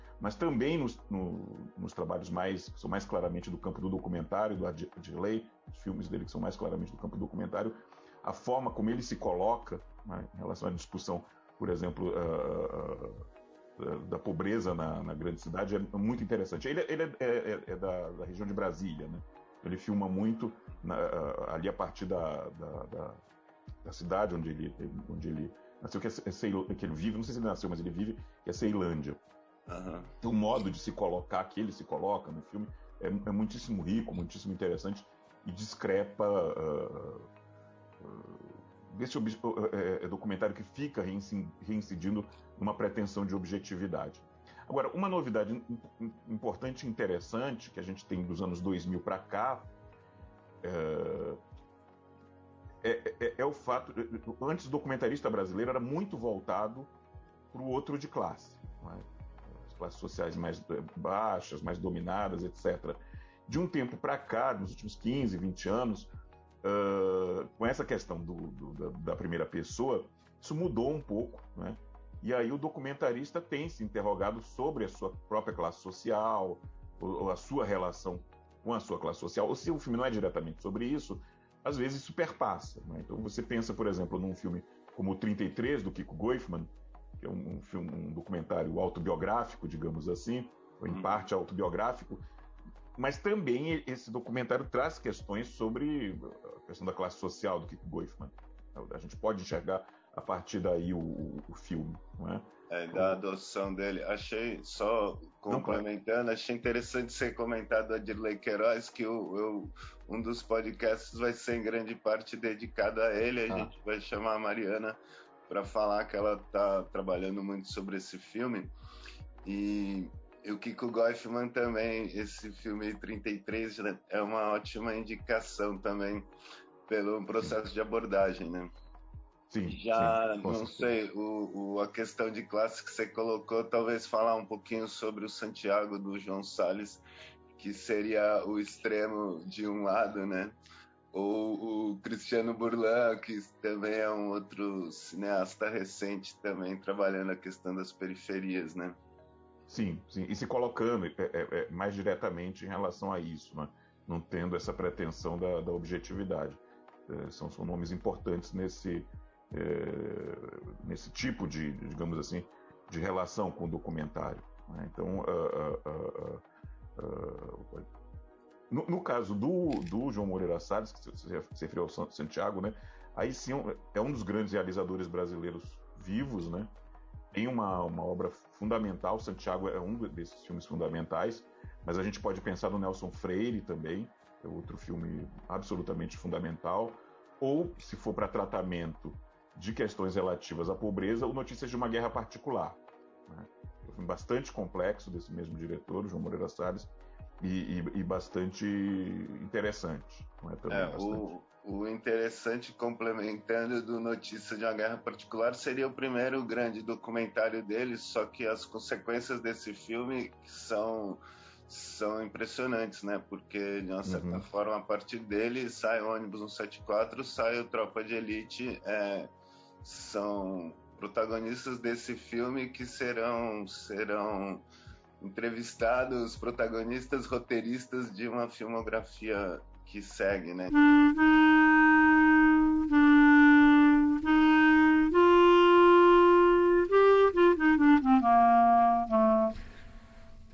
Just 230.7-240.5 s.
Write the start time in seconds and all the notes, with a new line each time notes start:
230.70 D4
231.14 D#4
232.88 D4
234.22 D#4
235.11 F4
236.88 G4
237.33 F4
237.56 D#4
237.77 D4
238.01 C4
238.20 A#3
239.07 A3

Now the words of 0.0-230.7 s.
mas também nos, no, nos trabalhos mais que são mais claramente do campo do documentário, do Adirley, os filmes dele que são mais claramente do campo do documentário, a forma como ele se coloca né, em relação à discussão, por exemplo, uh, da pobreza na, na, grande cidade é muito interessante. Ele, ele é, é, é da, da, região de Brasília, né? Ele filma muito na, ali a partir da, da, da, da, cidade onde ele, onde ele nasceu, que, é, é que ele vive, não sei se ele nasceu, mas ele vive, que é Ceilândia. Uhum. O modo de se colocar, que ele se coloca no filme, é, é muitíssimo rico, muitíssimo interessante e discrepa uh, uh, desse é, é, documentário que fica reincidindo numa pretensão de objetividade. Agora, uma novidade importante e interessante que a gente tem dos anos 2000 para cá é, é, é, é, o fato. Antes, o documentarista brasileiro era muito voltado para o outro de classe. As classes sociais mais baixas, mais dominadas, etc. De um tempo para cá, nos últimos 15, 20 anos, uh, com essa questão do, do, da, da, primeira pessoa, isso mudou um pouco, né? E aí o documentarista tem se interrogado sobre a sua própria classe social, ou, ou a sua relação com a sua classe social, ou se o filme não é diretamente sobre isso, às vezes isso perpassa. Né? Então você pensa, por exemplo, num filme como o 33, do Kiko Goifman, que é um, um, filme, um documentário autobiográfico, digamos assim, ou em uhum. parte autobiográfico, mas também esse documentário traz questões sobre a questão da classe social do Kiko Goifman. A gente pode enxergar a partir daí o, o filme, não é? é? da adoção dele. Achei, só complementando, não, achei interessante ser comentado a Dirley Queiroz, que o, eu, um dos podcasts vai ser em grande parte dedicado a ele. A ah. gente vai chamar a Mariana para falar que ela está trabalhando muito sobre esse filme. E e o Kiko Goifman também, esse filme 33 né, é uma ótima indicação também pelo processo de abordagem, né? Sim. Já, sim, não sei, o, o, a questão de classe que você colocou, talvez falar um pouquinho sobre o Santiago do João Salles, que seria o extremo de um lado, né? Ou o Cristiano Burlan, que também é um outro cineasta recente também trabalhando a questão das periferias, né? Sim, sim. E se colocando é, é, é, mais diretamente em relação a isso, né? não tendo essa pretensão da, da objetividade. É, são, são, nomes importantes nesse, é, nesse tipo de, digamos assim, de relação com o documentário. Né? Então, uh, uh, uh, no, no, caso do, do João Moreira Salles, que se referiu ao Santiago, né? aí sim é um dos grandes realizadores brasileiros vivos, né? tem uma, uma obra fundamental, Santiago é um desses filmes fundamentais, mas a gente pode pensar no Nelson Freire também, é outro filme absolutamente fundamental, ou, se for para tratamento de questões relativas à pobreza, o Notícias de uma Guerra Particular. Né? É um filme bastante complexo desse mesmo diretor, João Moreira Salles, e, e, e bastante interessante. Não é? Também é, bastante... O, o interessante, complementando do Notícia de uma Guerra Particular, seria o primeiro grande documentário dele, só que as consequências desse filme são são impressionantes, né? Porque, de uma certa uhum. forma, a partir dele sai o ônibus 174, sai o Tropa de Elite, é, são protagonistas desse filme que serão serão entrevistados protagonistas roteiristas de uma filmografia que segue, né?